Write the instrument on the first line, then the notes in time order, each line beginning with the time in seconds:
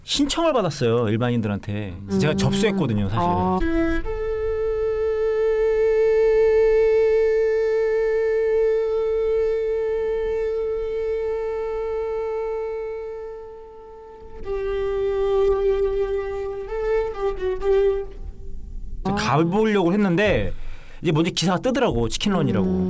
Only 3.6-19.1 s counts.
viola
3.60 E4
4.04 A4
14.44 G4
16.68 A4
17.13 G4
17.37 F#4
17.60 G4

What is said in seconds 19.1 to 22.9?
그래서 가보려고 했는데 이제 먼저 기사가 뜨더라고 치킨런이라고 음.